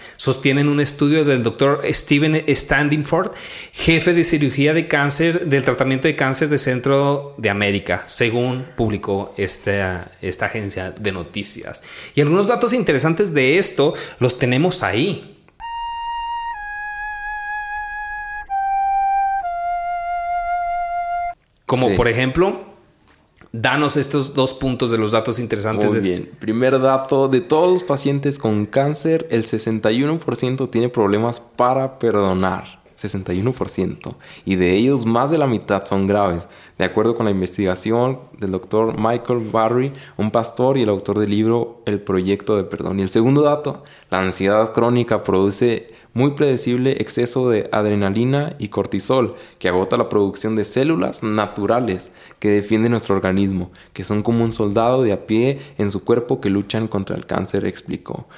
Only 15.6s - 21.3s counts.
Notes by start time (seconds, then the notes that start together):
15.60 A#5
16.53 G#5
18.48 G5
19.42 F5